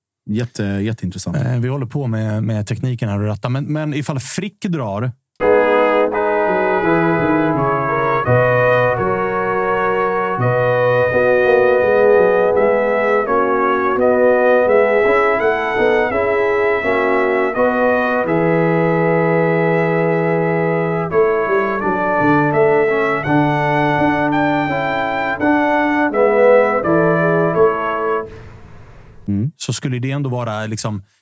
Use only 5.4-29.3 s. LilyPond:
<<
  \new Staff \with { instrumentName = "trumpet" } { \time 4/4 \tempo 4 = 84 gis'4 b'2 cis''4 | dis''4 cis''2 dis''4~ | dis''2 e''4 cis''4 | dis''4 e''4 fis''4 e''4~ |
e''4 dis''4 e''2~ | e''2 cis''4 d''4 | e''4 fis''4. g''4. | fis''4 e''4 d''4 cis''4 | }
  \new Staff \with { instrumentName = "horn" } { \time 4/4 dis'4 gis'2~ gis'8 ais'8 | b'4 ais'2 b'4 | fis'4 gis'2 fis'4~ | fis'4 gis'4 a'4 gis'4 |
fis'4 b'2.~ | b'2 a'2~ | a'1~ | a'4 b'4 a'8 gis'8 a'4 | }
  \new Staff \with { instrumentName = "trombone" } { \time 4/4 b4 dis'4 e'2 | fis'1 | b2. cis'4 | b4. e'4 dis'8 e'4 |
cis'4 fis'4 gis'2~ | gis'2 e'4 d'4~ | d'8 cis'8 d'2 e'4 | d'4 b4 e'2 | }
  \new Staff \with { instrumentName = "tuba" } { \time 4/4 gis4. fis8 e8 dis8 cis4 | b,4 fis2 b,4 | b8 ais8 gis8 fis8 gis4 ais4 | b4 gis8 cis'8 a8 b8 cis'4 |
ais4 b4 e2~ | e2 a8 g8 fis8 d8 | a4 d4 d'4 cis'4 | d'4 gis4 e4 a4 | }
>>